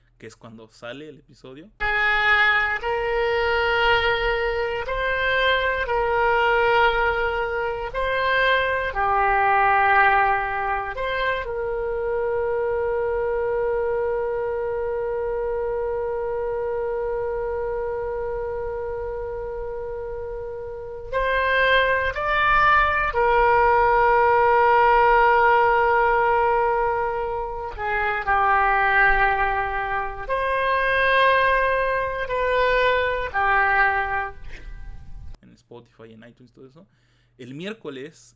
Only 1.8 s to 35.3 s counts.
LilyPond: \new Staff \with { instrumentName = "oboe" } { \time 4/4 \tempo 4 = 59 gis'4 ais'2 c''4 | ais'2 c''4 g'4~ | g'4 c''8 ais'2~ ais'8~ | ais'1~ |
ais'2. c''4 | d''4 ais'2.~ | ais'4. gis'8 g'2 | c''2 b'4 g'4 | }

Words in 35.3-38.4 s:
en Spotify, en iTunes, todo eso. El miércoles,